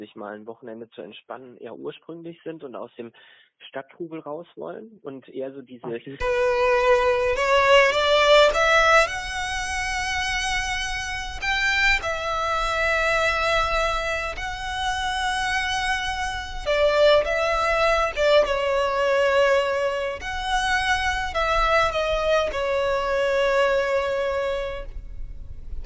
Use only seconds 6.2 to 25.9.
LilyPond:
\new Staff \with { instrumentName = "violin" } { \time 4/4 \tempo 4 = 103 b'2 cis''4 d''4 | e''4 fis''2.~ | fis''4 g''4 e''2~ | e''2 fis''2~ |
fis''2 d''4 e''4~ | e''8 d''8 cis''2. | fis''2 e''4 dis''4 | cis''1 | }